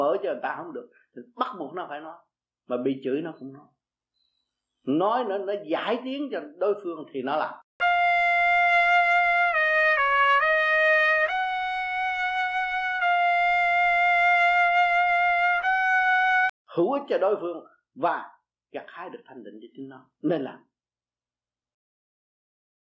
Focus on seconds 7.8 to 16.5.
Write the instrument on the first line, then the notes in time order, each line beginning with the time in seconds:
trumpet
7.80 F5
9.53 D#5
9.97 C#5
10.40 D#5
11.27 F#5
13.01 F5
15.62 F#5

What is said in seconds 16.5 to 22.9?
Hữu ích cho đối phương và gặt hái được thanh định cho chính nó. Nên làm